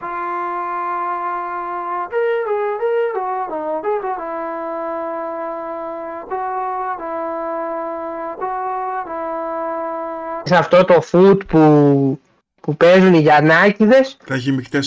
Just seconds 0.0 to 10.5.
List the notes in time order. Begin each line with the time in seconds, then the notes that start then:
0.01 F4
2.11 A#4
2.45 G#4
2.79 A#4
3.14 F#4
3.49 D#4
3.83 G#4
4.01 F#4
4.18 E4
6.30 F#4
6.98 E4
8.40 F#4
9.05 E4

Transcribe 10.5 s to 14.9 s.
σε αυτό το foot που, που παίζουν οι Γιαννάκηδες Θα έχει μεικτές